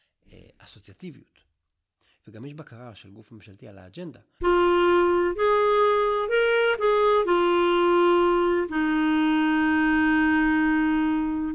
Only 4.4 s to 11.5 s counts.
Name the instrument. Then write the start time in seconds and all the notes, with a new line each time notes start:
clarinet
4.41 F4
5.35 G#4
6.28 A#4
6.78 G#4
7.25 F4
8.69 D#4